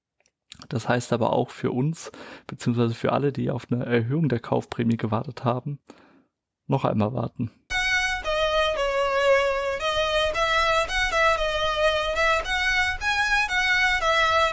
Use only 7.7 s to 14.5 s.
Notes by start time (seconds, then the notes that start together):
7.70 F#5
8.24 D#5
8.76 C#5
9.79 D#5
10.34 E5
10.88 F#5
11.11 E5
11.37 D#5
12.15 E5
12.44 F#5
13.00 G#5
13.48 F#5
14.00 E5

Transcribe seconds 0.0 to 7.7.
Das heißt aber auch für uns, beziehungsweise für alle, die auf eine Erhöhung der Kaufprämie gewartet haben, noch einmal warten.